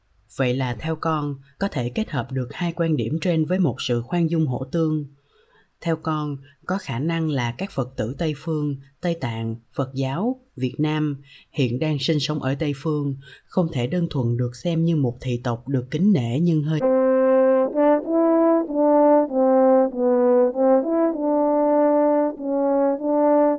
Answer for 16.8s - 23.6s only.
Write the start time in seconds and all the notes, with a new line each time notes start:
16.80 C4
17.72 D4
18.04 E4
18.68 D4
19.28 C4
19.91 B3
20.53 C4
20.82 E4
21.12 D4
22.37 C#4
22.98 D4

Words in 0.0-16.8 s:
vậy là theo con, có thể kết hợp được hai quan điểm trên với một sự khoan dung hỗ tương. Theo con, có khả năng là các phật tử tây phương, tây tạng, phật giáo, việt nam hiện đang sinh sống ở tây phương, không thể đơn thuần được xem như một thị tộc được kính nể nhưng hơi